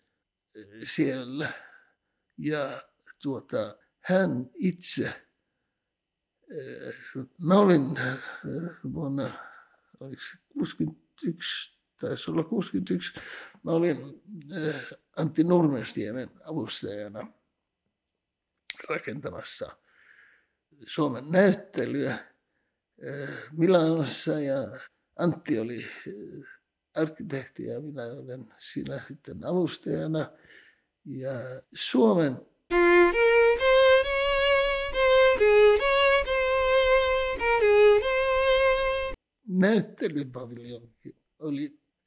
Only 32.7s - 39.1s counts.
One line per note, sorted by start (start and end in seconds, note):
32.70 33.12 F4
33.12 33.57 A#4
33.59 34.03 C5
34.03 34.92 C#5
34.93 35.37 C5
35.38 35.79 G#4
35.79 36.23 C#5
36.25 37.36 C5
37.39 37.61 A#4
37.61 38.01 G#4
38.01 39.12 C5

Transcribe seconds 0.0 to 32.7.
siellä. Ja tuota, hän itse, mä olin vuonna, oliko 61, taisi olla 61, mä olin Antti Nurmestiemen avustajana rakentamassa Suomen näyttelyä Milanossa ja Antti oli arkkitehti ja minä olen siinä sitten avustajana. Ja Suomen